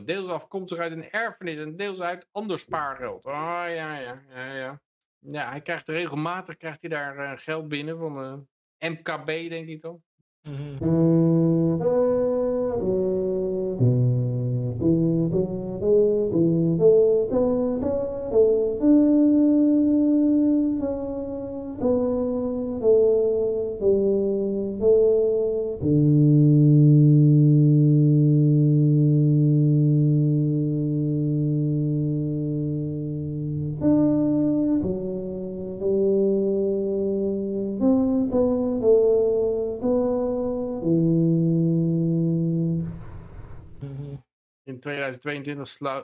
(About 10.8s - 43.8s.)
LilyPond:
\new Staff \with { instrumentName = "tuba" } { \time 4/4 \tempo 4 = 60 e4 b4 fis4 b,4 | e8 fis8 gis8 e8 a8 b8 cis'8 a8 | d'2 cis'4 b4 | a4 g4 a4 d4~ |
d1~ | d2. d'4 | fis4 g2 c'8 b8 | a4 b4 e2 | }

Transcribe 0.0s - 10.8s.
Deels afkomstig uit een erfenis en deels uit ander spaargeld. Oh ja, ja, ja, ja. Ja, hij krijgt regelmatig krijgt hij daar uh, geld binnen van uh, MKB, denk ik toch?